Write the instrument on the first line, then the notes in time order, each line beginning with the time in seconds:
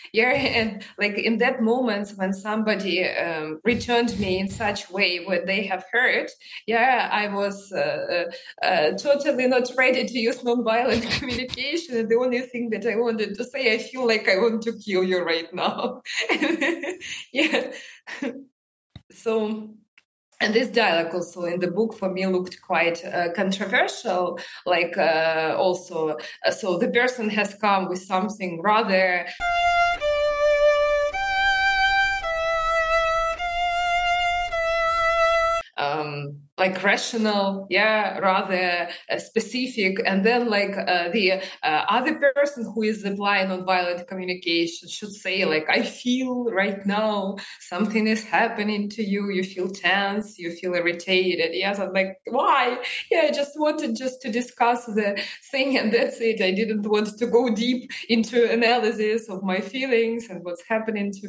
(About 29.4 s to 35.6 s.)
violin
29.40 F5
30.00 D5
31.12 G5
32.22 E5
33.38 F5
34.50 E5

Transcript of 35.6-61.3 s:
um, like rational yeah rather uh, specific. And then like uh, the uh, other person who is applying non-violent communication should say like i feel right now something is happening to you. You feel tense. You feel irritated. Yes i'm like why? Yeah i just wanted just to discuss the thing and that's it. I didn't want to go deep into analysis of my feelings and what's happening to